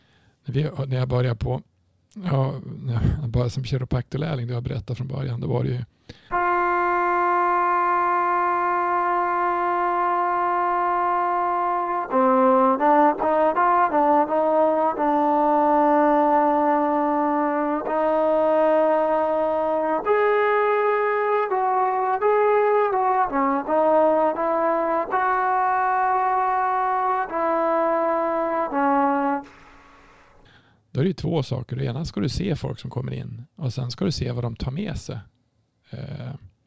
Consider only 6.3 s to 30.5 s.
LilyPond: \new Staff \with { instrumentName = "trombone" } { \time 4/4 \tempo 4 = 83 f'1~ | f'1 | c'4 d'8 dis'8 f'8 d'8 dis'4 | d'1 |
dis'2. gis'4~ | gis'4 fis'4 gis'4 fis'8 cis'8 | dis'4 e'4 fis'2~ | fis'4 e'2 cis'4 | }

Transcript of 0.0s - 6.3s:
när, vi, när jag började på, ja, bara som kiropraktorlärling, det jag berättade från början, då var det ju